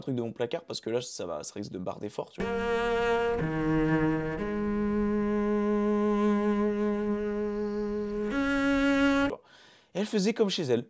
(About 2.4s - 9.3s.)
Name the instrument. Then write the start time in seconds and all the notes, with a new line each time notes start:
cello
2.40 A#3
3.40 D#3
4.38 G#3
8.31 C#4